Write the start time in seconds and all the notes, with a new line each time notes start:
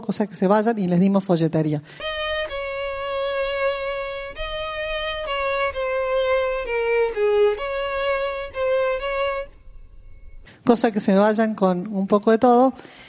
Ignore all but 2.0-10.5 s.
2.00 D#5
2.49 C#5
4.35 D#5
5.26 C#5
5.73 C5
6.65 A#4
7.14 G#4
7.57 C#5
8.54 C5
8.99 C#5